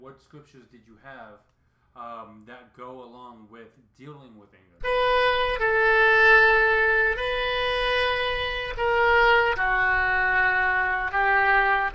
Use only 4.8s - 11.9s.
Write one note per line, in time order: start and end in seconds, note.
4.83 5.59 B4
5.59 7.16 A4
7.16 8.74 B4
8.77 9.56 A#4
9.56 11.11 F#4
11.11 11.90 G4